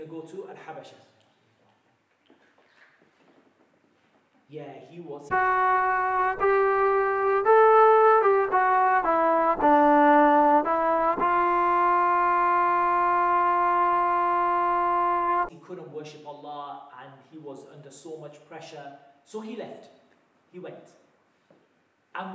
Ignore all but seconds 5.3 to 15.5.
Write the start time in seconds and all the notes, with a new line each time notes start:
5.30 F#4
6.40 G4
7.44 A4
8.21 G4
8.51 F#4
9.04 E4
9.61 D4
10.64 E4
11.19 F4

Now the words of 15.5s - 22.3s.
he couldn't worship Allah and he was under so much pressure. So he left. He went. And